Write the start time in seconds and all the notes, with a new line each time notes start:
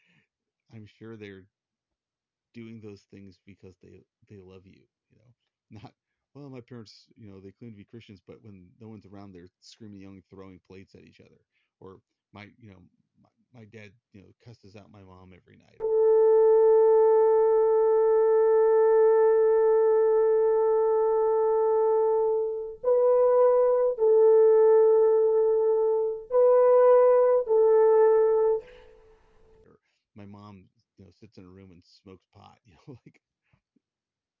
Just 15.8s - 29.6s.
15.80 A4
22.83 B4
23.98 A4
26.30 B4
27.46 A4